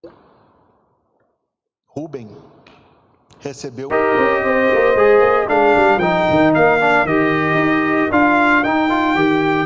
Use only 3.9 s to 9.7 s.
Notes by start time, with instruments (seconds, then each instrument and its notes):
3.90 tuba D#4, trombone G4, horn A#4, trumpet D#5
4.17 tuba C#4
4.43 tuba C4, horn C5
4.73 tuba A#3
4.95 tuba G#3, trombone G#4
5.20 tuba A#3
5.48 tuba G#3, trombone D4, horn A#4, trumpet F5
5.76 tuba G3
5.97 tuba F3, trombone D#4, trumpet G5
6.30 tuba D#3
6.54 tuba A#3, trumpet F5
6.80 trombone D4
7.04 tuba D#3, trombone G4, trumpet D#5
7.54 tuba D#4
8.11 tuba D4, trombone F4, trumpet F5
8.63 tuba D#4, trombone D#4, trumpet G5
8.89 trombone F4
9.15 tuba D#3, trombone G4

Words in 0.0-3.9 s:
Rubem recebeu